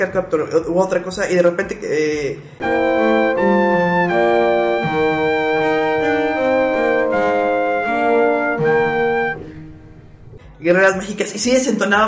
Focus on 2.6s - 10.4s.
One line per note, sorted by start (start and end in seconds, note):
2.60 2.97 A#3
2.60 3.34 E4
2.60 4.10 C5
2.60 3.35 G5
2.97 3.35 A3
3.34 3.72 G3
3.34 4.84 F4
3.34 4.08 A5
3.72 4.10 F3
4.08 4.83 A#3
4.08 4.85 D5
4.08 7.08 G5
4.83 5.58 D#3
4.83 7.86 D#4
4.83 6.35 A#4
5.61 5.99 D#4
6.00 6.35 D4
6.35 6.73 C4
6.35 7.85 C5
6.74 7.12 A#3
7.11 7.86 G#3
7.11 8.61 F5
7.86 8.58 A#3
7.86 8.59 D4
7.86 9.37 A#4
8.58 9.33 D#3
8.58 9.34 A#3
8.58 9.38 G5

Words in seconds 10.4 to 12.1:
Guerreras Mágicas, y sí desentonaba